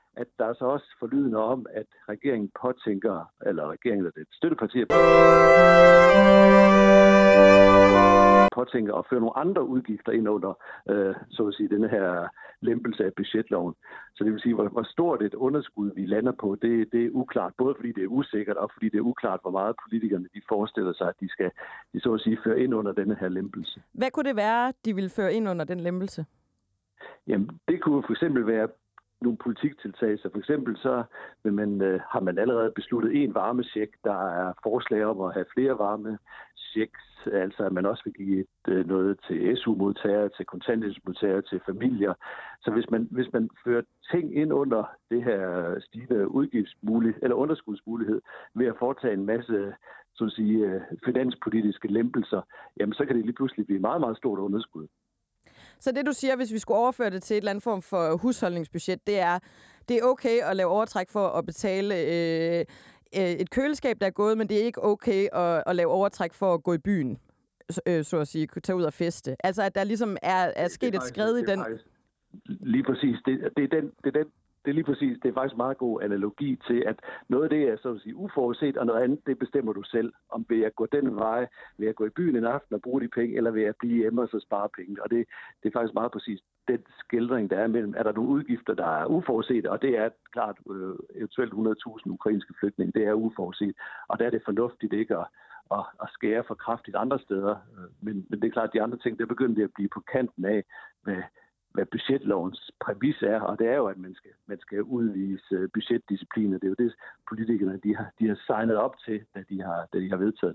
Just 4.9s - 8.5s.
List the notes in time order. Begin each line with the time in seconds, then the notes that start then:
4.90 E3 G4 C5 E5
5.56 F3
6.08 G3 D5
6.71 B4
7.32 G2
7.92 F4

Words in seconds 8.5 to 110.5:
påtænker at føre nogle andre udgifter ind under, øh, så at sige, denne her lempelse af budgetloven. Så det vil sige, hvor, hvor stort et underskud vi lander på, det, det er uklart, både fordi det er usikkert, og fordi det er uklart, hvor meget politikerne de forestiller sig, at de skal, de så at sige, føre ind under denne her lempelse. Hvad kunne det være, de vil føre ind under den lempelse? Jamen, det kunne for eksempel være nogle politiktiltag. Så for eksempel så vil man, øh, har man allerede besluttet en varmesjek. Der er forslag om at have flere varme checks, altså at man også vil give et, øh, noget til SU-modtagere, til kontanthjælpsmodtagere, til familier. Så hvis man, hvis man fører ting ind under det her stigende udgiftsmulighed, eller underskudsmulighed, ved at foretage en masse så at sige, øh, finanspolitiske lempelser, jamen så kan det lige pludselig blive meget, meget stort underskud. Så det du siger, hvis vi skulle overføre det til et eller andet form for husholdningsbudget, det er, det er okay at lave overtræk for at betale øh, øh, et køleskab, der er gået, men det er ikke okay at, at lave overtræk for at gå i byen, øh, så at sige, kunne tage ud og feste. Altså, at der ligesom er, er sket et skred i den... Faktisk, lige præcis. Det, det, er den, det er den det er lige præcis, det er faktisk meget god analogi til, at noget af det er så at sige uforudset, og noget andet, det bestemmer du selv. Om vil jeg gå den vej, vil jeg gå i byen en aften og bruge de penge, eller vil jeg blive hjemme og så spare penge. Og det, det er faktisk meget præcis den skildring, der er mellem, er der nogle udgifter, der er uforudset, og det er klart øh, eventuelt 100.000 ukrainske flygtninge, det er uforudset. Og der er det fornuftigt ikke at, at, at skære for kraftigt andre steder. Øh, men, men det er klart, at de andre ting, der begynder at blive på kanten af, hvad, hvad budgetlovens præmis er, og det er jo, at man skal, man skal udvise øh, budgetdisciplin, og det er jo det, politikerne de har, de har signet op til, da de har, da de har vedtaget